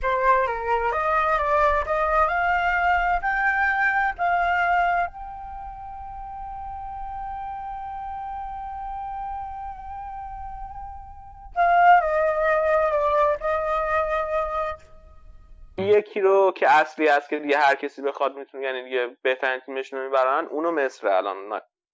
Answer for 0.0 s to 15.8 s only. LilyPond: \new Staff \with { instrumentName = "flute" } { \time 4/4 \tempo 4 = 130 c''4 ais'4 dis''4 d''4 | dis''4 f''2 g''4~ | g''4 f''2 g''4~ | g''1~ |
g''1~ | g''1~ | g''4 f''4 dis''2 | d''4 dis''2. | }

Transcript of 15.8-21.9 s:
یکی رو که اصلی است که دیگه هر کسی بخواد می‌تونه یعنی دیگه بهترین تیمشون رو می‌برن اونو مصر الان